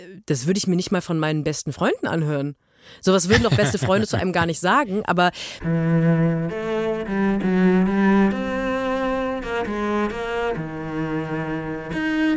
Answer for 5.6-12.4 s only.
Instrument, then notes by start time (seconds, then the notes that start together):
cello
5.63 E3
6.49 A3
7.06 G3
7.43 F#3
7.86 G3
8.31 C4
9.42 A#3
9.65 G#3
10.10 A#3
10.56 D#3
11.93 D#4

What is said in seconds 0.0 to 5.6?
das würde ich mir nicht mal von meinen besten Freunden anhören. Sowas würden doch beste Freunde zu einem gar nicht sagen, aber